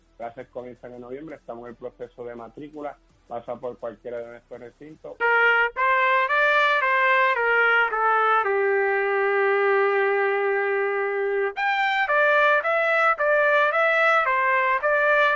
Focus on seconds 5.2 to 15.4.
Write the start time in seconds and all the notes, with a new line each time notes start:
5.20 A#4
5.76 C5
6.28 D5
6.81 C5
7.35 A#4
7.91 A4
8.44 G4
11.55 G5
12.08 D5
12.63 E5
13.18 D5
13.71 E5
14.25 C5
14.82 D5